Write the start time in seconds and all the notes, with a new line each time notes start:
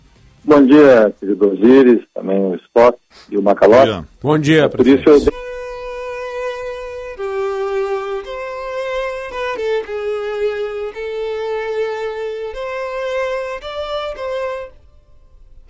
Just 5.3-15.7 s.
5.30 B4
7.16 G4
8.24 C5
9.31 B4
9.56 A4
9.85 G#4
10.94 A4
12.53 C5
13.61 D5
14.16 C5